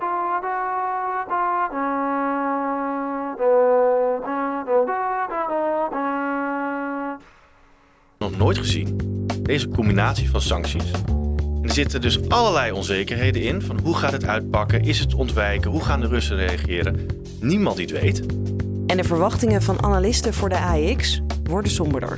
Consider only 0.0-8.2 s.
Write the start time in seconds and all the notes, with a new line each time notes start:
0.00 F4
0.42 F#4
1.29 F4
1.71 C#4
3.37 B3
4.25 C#4
4.65 B3
4.87 F#4
5.30 E4
5.49 D#4
5.93 C#4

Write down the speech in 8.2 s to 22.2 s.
nog nooit gezien. Deze combinatie van sancties. En er zitten dus allerlei onzekerheden in. Van hoe gaat het uitpakken? Is het ontwijken? Hoe gaan de Russen reageren? Niemand die het weet. En de verwachtingen van analisten voor de AEX worden somberder.